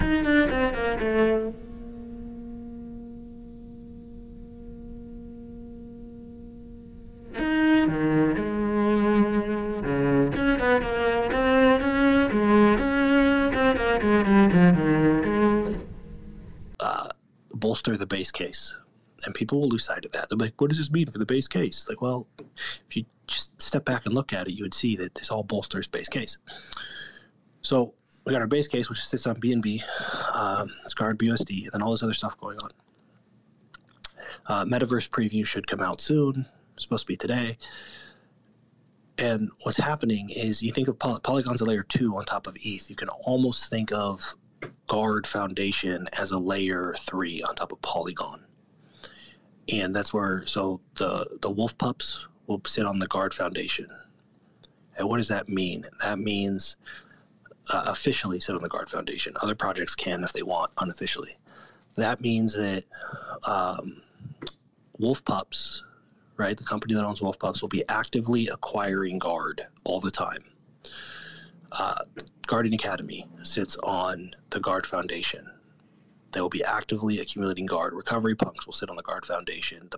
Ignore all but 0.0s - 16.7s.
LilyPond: \new Staff \with { instrumentName = "cello" } { \time 4/4 \tempo 4 = 122 dis'8 d'8 c'8 ais8 a4 ais4~ | ais1~ | ais1~ | ais2. dis'4 |
dis4 gis2. | cis4 cis'8 b8 ais4 c'4 | cis'4 gis4 cis'4. c'8 | ais8 gis8 g8 f8 dis4 gis4 | }